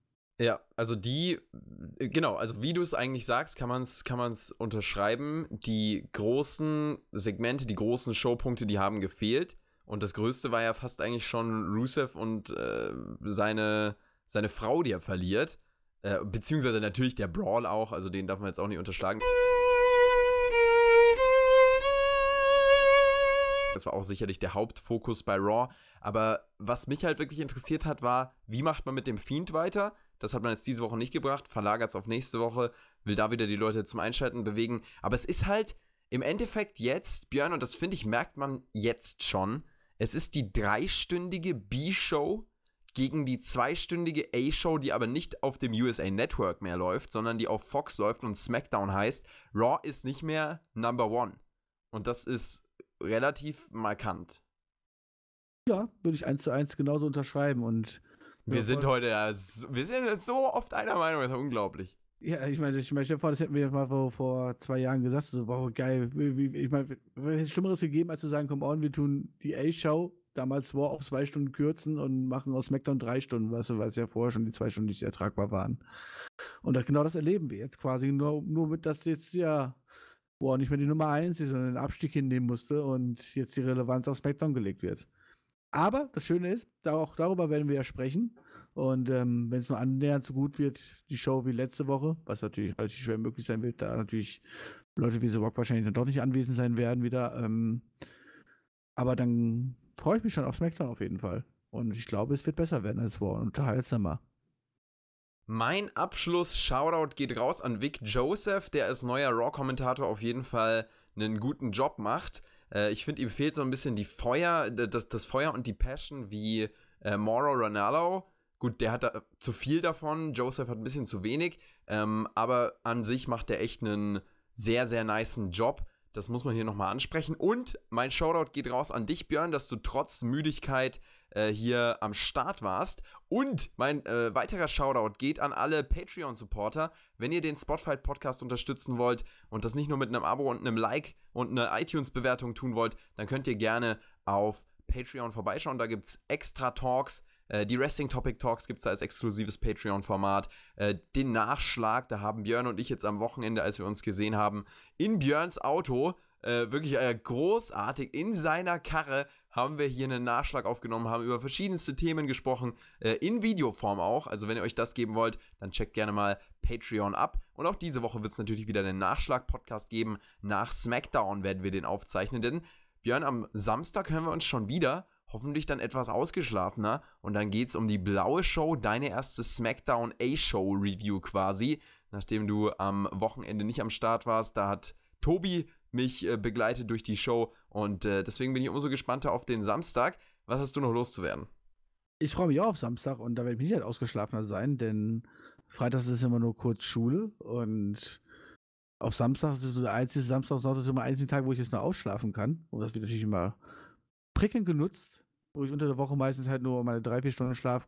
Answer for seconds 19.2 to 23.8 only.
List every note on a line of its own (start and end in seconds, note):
19.20 20.50 B4
20.50 21.15 A#4
21.16 21.80 C5
21.80 23.75 C#5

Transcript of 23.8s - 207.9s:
Das war auch sicherlich der Hauptfokus bei Raw. Aber was mich halt wirklich interessiert hat, war, wie macht man mit dem Fiend weiter? Das hat man jetzt diese Woche nicht gebracht, verlagert es auf nächste Woche, will da wieder die Leute zum Einschalten bewegen. Aber es ist halt im Endeffekt jetzt, Björn, und das finde ich, merkt man jetzt schon, es ist die dreistündige B-Show gegen die zweistündige A-Show, die aber nicht auf dem USA Network mehr läuft, sondern die auf Fox läuft und SmackDown heißt, Raw ist nicht mehr Number One. Und das ist relativ markant. Ja, würde ich eins zu eins genauso unterschreiben. Und Wir Ja, sind voll. heute, wir sind jetzt so oft einer Meinung, das ist unglaublich. Ja, ich meine, ich meine, vor, das hätten wir mal vor, vor zwei Jahren gesagt. So, wow, geil. Wie, ich meine, hätte es Schlimmeres gegeben, als zu sagen, komm on, wir tun die A-Show damals War auf zwei Stunden kürzen und machen aus SmackDown drei Stunden, weißt du, weil es ja vorher schon die zwei Stunden nicht ertragbar waren. Und das, genau das erleben wir jetzt quasi, nur, nur mit, dass jetzt ja War nicht mehr die Nummer eins ist, sondern den Abstieg hinnehmen musste und jetzt die Relevanz auf SmackDown gelegt wird. Aber das Schöne ist, auch darüber werden wir ja sprechen. Und ähm, wenn es nur annähernd so gut wird, die Show wie letzte Woche, was natürlich relativ schwer möglich sein wird, da natürlich Leute wie The Rock wahrscheinlich dann doch nicht anwesend sein werden wieder. Ähm, aber dann freue ich mich schon auf SmackDown auf jeden Fall. Und ich glaube, es wird besser werden als War und unterhaltsamer. Mein Abschluss-Shoutout geht raus an Vic Joseph, der als neuer Raw-Kommentator auf jeden Fall einen guten Job macht. Äh, ich finde, ihm fehlt so ein bisschen die Feuer, das, das Feuer und die Passion wie äh, Mauro Ronaldo. Gut, der hat da zu viel davon, Joseph hat ein bisschen zu wenig, ähm, aber an sich macht er echt einen sehr, sehr nicen Job. Das muss man hier nochmal ansprechen. Und mein Shoutout geht raus an dich, Björn, dass du trotz Müdigkeit äh, hier am Start warst. Und mein äh, weiterer Shoutout geht an alle Patreon-Supporter. Wenn ihr den Spotfight-Podcast unterstützen wollt und das nicht nur mit einem Abo und einem Like und einer iTunes-Bewertung tun wollt, dann könnt ihr gerne auf Patreon vorbeischauen. Da gibt es extra Talks. Äh, die Wrestling Topic Talks gibt es da als exklusives Patreon-Format. Äh, den Nachschlag, da haben Björn und ich jetzt am Wochenende, als wir uns gesehen haben, in Björns Auto, wirklich großartig, in seiner Karre haben wir hier einen Nachschlag aufgenommen, haben über verschiedenste Themen gesprochen, äh, in Videoform auch. Also wenn ihr euch das geben wollt, dann checkt gerne mal Patreon ab. Und auch diese Woche wird es natürlich wieder einen Nachschlag-Podcast geben. Nach SmackDown werden wir den aufzeichnen, denn Björn, am Samstag hören wir uns schon wieder. Hoffentlich dann etwas ausgeschlafener. Und dann geht's um die blaue Show, deine erste SmackDown A-Show Review quasi. Nachdem du am Wochenende nicht am Start warst, da hat Tobi mich äh, begleitet durch die Show. Und äh, deswegen bin ich umso gespannter auf den Samstag. Was hast du noch loszuwerden? Ich freue mich auch auf Samstag und da werde ich nicht halt ausgeschlafener sein, denn Freitags ist immer nur kurz Schule und auf Samstag ist so der einzige Samstag, Sonntag ist immer der einzige Tag, wo ich jetzt nur ausschlafen kann. Und das wird natürlich immer prickelnd genutzt, wo ich unter der Woche meistens halt nur meine drei, vier Stunden Schlaf